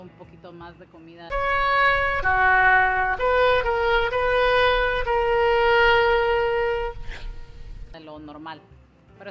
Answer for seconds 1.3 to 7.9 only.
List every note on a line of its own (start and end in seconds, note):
1.30 2.22 C#5
2.22 3.16 F#4
3.19 3.64 B4
3.64 4.11 A#4
4.11 5.05 B4
5.05 6.93 A#4